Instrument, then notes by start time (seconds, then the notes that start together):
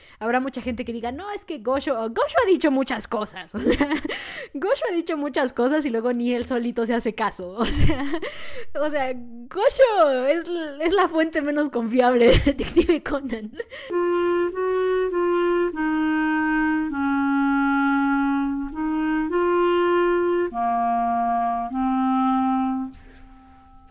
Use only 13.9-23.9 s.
clarinet
13.90 F4
14.52 F#4
15.10 F4
15.73 D#4
16.90 C#4
18.72 D#4
19.29 F4
20.51 A#3
21.70 C4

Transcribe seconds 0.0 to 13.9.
Habrá mucha gente que diga, no, es que Gosho, Gosho ha dicho muchas cosas, o sea, Gosho ha dicho muchas cosas y luego ni él solito se hace caso, o sea, o sea, Gosho es, es la fuente menos confiable de Detective Conan.